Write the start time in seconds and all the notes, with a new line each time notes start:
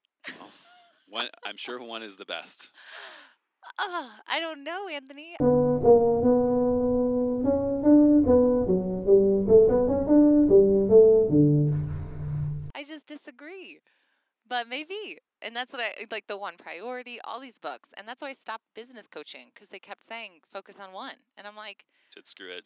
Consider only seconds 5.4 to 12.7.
5.40 B3
5.83 A#3
6.22 B3
7.43 C#4
7.83 D4
8.26 B3
8.67 F#3
9.05 G3
9.47 A3
9.68 B3
9.87 C#4
10.07 D4
10.48 G3
10.89 A3
11.29 D3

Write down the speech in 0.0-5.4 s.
Well, one, I'm sure one is the best. Ah, I don't know, Anthony.